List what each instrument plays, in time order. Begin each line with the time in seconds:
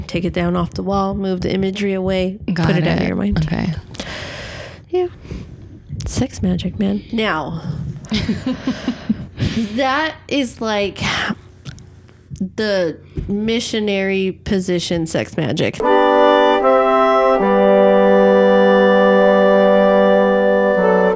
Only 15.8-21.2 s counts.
15.80 bassoon B3, trombone D4, saxophone G4, clarinet D5
16.60 trombone C4, bassoon C4, clarinet E5
17.39 bassoon G3, trombone B3, clarinet D5
20.75 bassoon F#3, saxophone A4